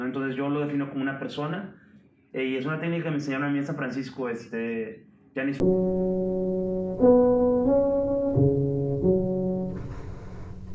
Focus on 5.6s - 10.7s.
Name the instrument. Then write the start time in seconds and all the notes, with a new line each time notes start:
tuba
5.60 F#3
7.00 B3
7.65 C#4
8.35 C#3
9.02 F#3